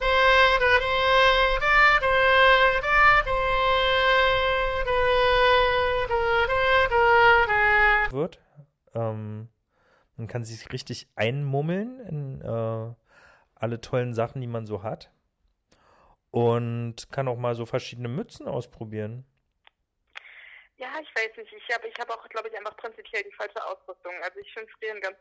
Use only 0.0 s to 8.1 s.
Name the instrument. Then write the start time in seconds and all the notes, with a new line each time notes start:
oboe
0.00 C5
0.60 B4
0.80 C5
1.60 D5
2.01 C5
2.82 D5
3.25 C5
4.85 B4
6.09 A#4
6.48 C5
6.90 A#4
7.47 G#4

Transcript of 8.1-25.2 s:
wird. Ähm, man kann sich richtig einmummeln in äh, alle tollen Sachen, die man so hat. Und kann auch mal so verschiedene Mützen ausprobieren. Ja, ich weiß nicht. Ich habe ich hab auch, glaube ich, einfach prinzipiell die falsche Ausrüstung. Also ich finde Frieren ganz